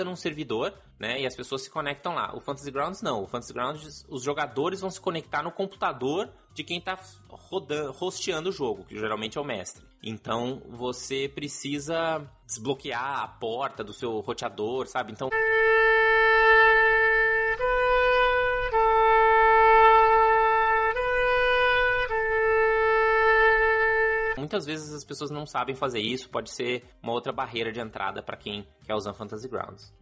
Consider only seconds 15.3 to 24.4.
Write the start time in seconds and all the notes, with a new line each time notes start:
15.31 A4
17.59 B4
18.72 A4
20.94 B4
22.09 A4